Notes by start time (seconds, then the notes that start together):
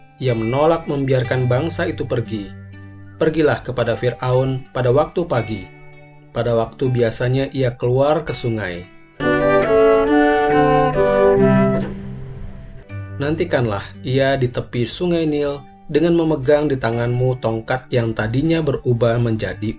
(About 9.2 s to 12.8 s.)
9.20 B3 D4 F#4 D5
9.41 D4 G4
9.62 A3 C#4 A4 E5
10.07 D4 F#5
10.48 D3 C4
10.93 G3 B3 G4 D5
11.35 C3 G3 E5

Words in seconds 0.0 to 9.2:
ia menolak membiarkan bangsa itu pergi. Pergilah kepada Fir'aun pada waktu pagi. Pada waktu biasanya ia keluar ke sungai.